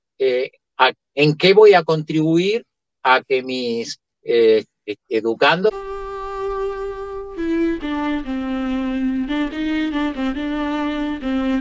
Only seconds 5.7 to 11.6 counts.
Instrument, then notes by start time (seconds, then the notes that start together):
viola
5.71 G4
7.37 E4
7.81 D4
8.24 C4
9.28 D4
9.52 D#4
9.92 D4
10.15 C4
10.35 D4
11.22 C4